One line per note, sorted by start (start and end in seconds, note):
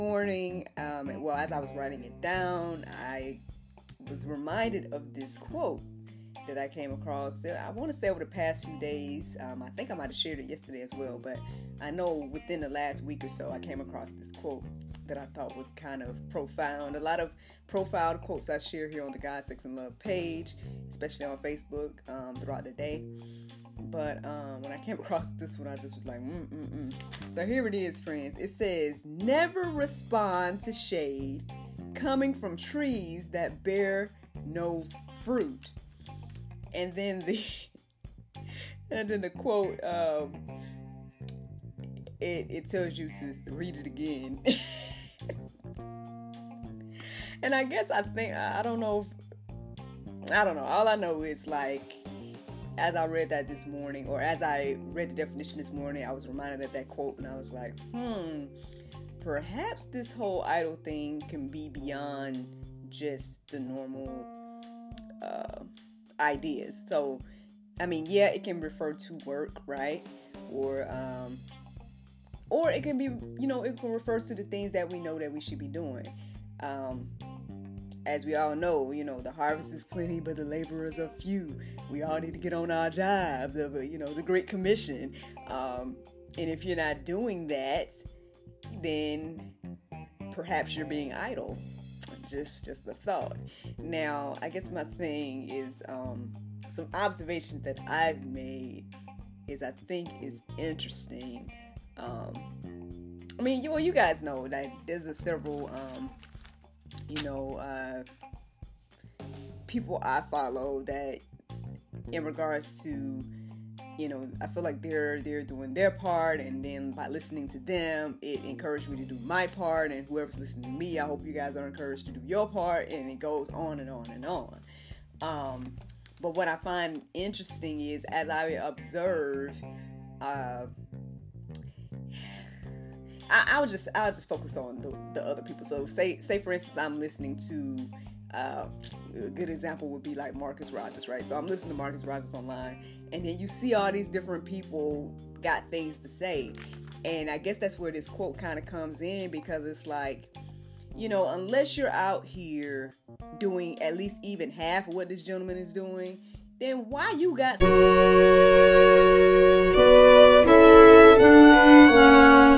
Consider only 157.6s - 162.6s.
157.60 159.73 F#3
157.60 160.43 F#4
157.60 159.76 A#4
157.60 159.73 C#5
159.73 160.45 B3
159.73 160.46 B4
159.73 160.45 D5
160.43 161.16 C#4
160.43 161.14 E4
160.43 161.52 A4
160.43 161.18 E5
161.18 161.88 D4
161.18 161.91 D4
161.18 162.57 F#5
161.52 161.87 B4
161.87 162.57 A#3
161.87 162.57 C#4
161.87 162.57 C#5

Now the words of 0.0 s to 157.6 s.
morning, um, well, as I was writing it down, I was reminded of this quote that I came across. I want to say over the past few days. Um, I think I might have shared it yesterday as well, but I know within the last week or so, I came across this quote that I thought was kind of profound. A lot of profiled quotes I share here on the God, Sex, and Love page, especially on Facebook um, throughout the day. But um, when I came across this one, I just was like, mm, mm, mm. So here it is, friends. It says, Never respond to shade coming from trees that bear no fruit. And then the and then the quote um, it, it tells you to read it again. and I guess I think I don't know. If, I don't know. All I know is like as I read that this morning, or as I read the definition this morning, I was reminded of that quote, and I was like, hmm, perhaps this whole idle thing can be beyond just the normal uh, ideas. So, I mean, yeah, it can refer to work, right? Or um, or it can be you know it can refer to the things that we know that we should be doing um, as we all know you know the harvest is plenty but the laborers are few. We all need to get on our jobs of you know the great commission. Um, and if you're not doing that then perhaps you're being idle. Just just the thought. Now i guess my thing is um, some observations that i've made is i think is interesting. Um, I mean, you, well, you guys know that there's a several, um, you know, uh, people I follow that, in regards to, you know, I feel like they're they're doing their part, and then by listening to them, it encouraged me to do my part, and whoever's listening to me, I hope you guys are encouraged to do your part, and it goes on and on and on. Um, but what I find interesting is as I observe, uh, I, I'll just I'll just focus on the, the other people. So say say for instance I'm listening to uh, a good example would be like Marcus Rogers, right? So I'm listening to Marcus Rogers online, and then you see all these different people got things to say, and I guess that's where this quote kind of comes in because it's like, you know, unless you're out here doing at least even half of what this gentleman is doing, then why you got